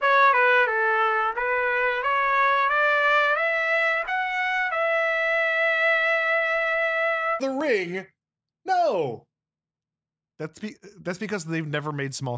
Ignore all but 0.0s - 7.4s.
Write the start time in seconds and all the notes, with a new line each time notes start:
0.01 C#5
0.33 B4
0.66 A4
1.35 B4
2.03 C#5
2.69 D5
3.36 E5
4.07 F#5
4.71 E5